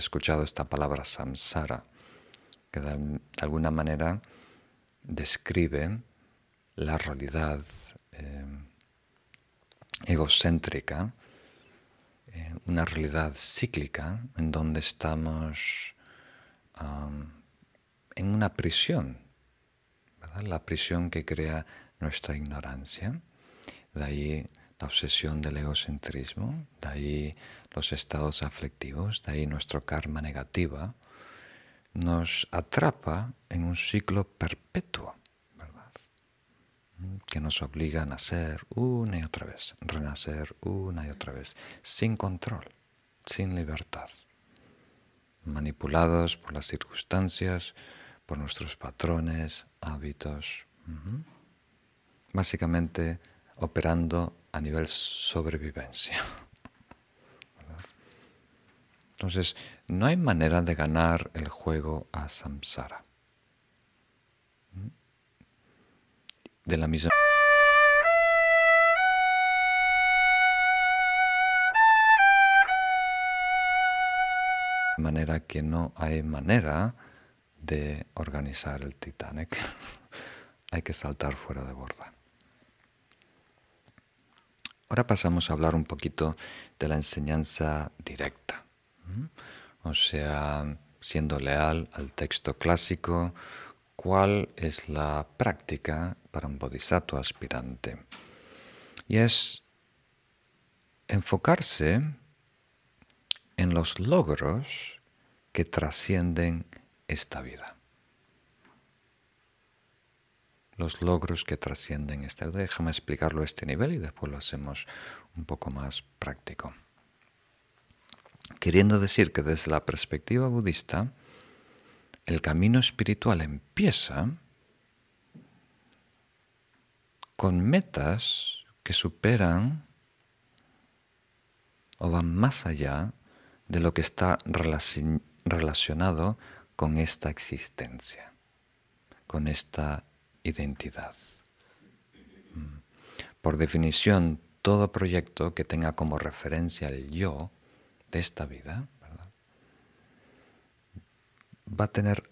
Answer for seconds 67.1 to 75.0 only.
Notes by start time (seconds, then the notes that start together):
67.10 D5
68.03 E5
68.95 F#5
71.74 A5
72.18 G5
72.67 F#5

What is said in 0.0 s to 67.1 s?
escuchado esta palabra samsara, que de, alguna manera describe la realidad eh, egocéntrica eh, una realidad cíclica en donde estamos en una prisión, la prisión que crea nuestra ignorancia. De ahí la obsesión del egocentrismo, de ahí los estados aflictivos, de ahí nuestro karma negativa, nos atrapa en un ciclo perpetuo que nos obliga a nacer una y otra vez, renacer una y otra vez, sin control, sin libertad, manipulados por las circunstancias, por nuestros patrones, hábitos, básicamente operando a nivel sobrevivencia. Entonces, no hay manera de ganar el juego a samsara. De la misma